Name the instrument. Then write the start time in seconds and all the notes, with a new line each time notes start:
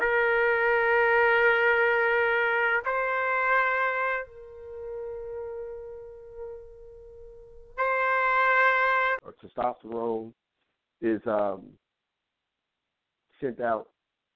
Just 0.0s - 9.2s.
trumpet
0.00 A#4
2.85 C5
4.25 A#4
7.77 C5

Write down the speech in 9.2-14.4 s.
or testosterone is um, sent out